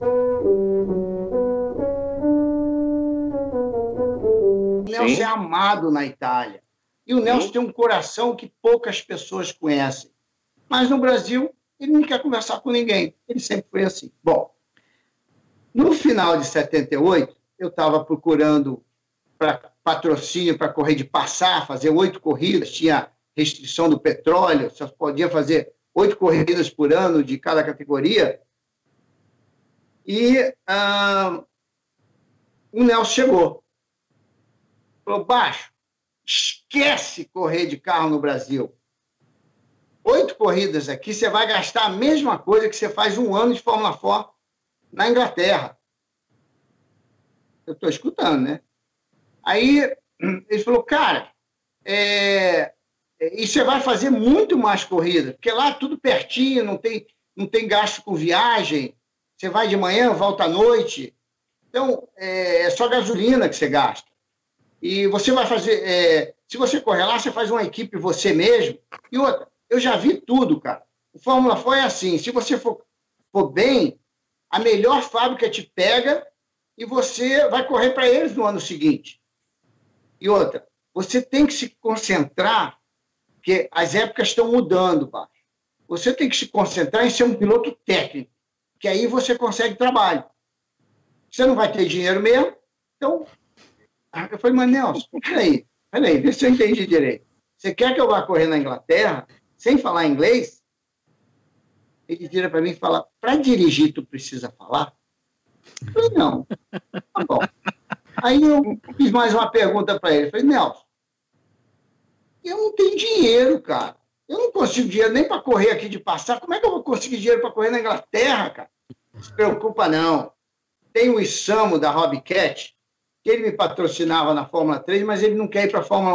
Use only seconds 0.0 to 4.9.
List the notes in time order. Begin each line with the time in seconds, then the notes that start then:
0.01 B3
0.43 G3
0.88 F#3
1.31 B3
1.78 C#4
2.20 D4
3.30 C#4
3.52 B3
3.72 A#3
3.96 B3
4.22 A3
4.40 G3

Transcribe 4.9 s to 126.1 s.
Nelson Sim. é amado na Itália. E o Nelson tem um coração que poucas pessoas conhecem. Mas no Brasil, ele não quer conversar com ninguém. Ele sempre foi assim. Bom, no final de 78, eu estava procurando para patrocínio para correr de passar, fazer oito corridas, tinha restrição do petróleo, só podia fazer oito corridas por ano de cada categoria. E ah, o Nelson chegou. Falou, baixo, Esquece correr de carro no Brasil. Oito corridas aqui, você vai gastar a mesma coisa que você faz um ano de Fórmula 4 na Inglaterra. Eu estou escutando, né? Aí ele falou, cara, é, e você vai fazer muito mais corrida, porque lá é tudo pertinho, não tem, não tem gasto com viagem, você vai de manhã, volta à noite, então é, é só gasolina que você gasta. E você vai fazer. É, se você correr lá, você faz uma equipe você mesmo. E outra, eu já vi tudo, cara. O Fórmula foi é assim: se você for, for bem, a melhor fábrica te pega e você vai correr para eles no ano seguinte. E outra, você tem que se concentrar Porque as épocas estão mudando, Baixo. Você tem que se concentrar em ser um piloto técnico, que aí você consegue trabalho. Você não vai ter dinheiro mesmo, então. Eu falei, mas Nelson, peraí, peraí, vê se eu entendi direito. Você quer que eu vá correr na Inglaterra sem falar inglês? Ele vira para mim e fala: para dirigir, tu precisa falar? Eu falei, não. Tá bom. Aí eu fiz mais uma pergunta para ele. falei, Nelson, eu não tenho dinheiro, cara. Eu não consigo dinheiro nem para correr aqui de passar. Como é que eu vou conseguir dinheiro para correr na Inglaterra, cara? Não se preocupa, não. Tem o Isamo da Hobbycat, que ele me patrocinava na Fórmula 3, mas ele não quer ir para a Fórmula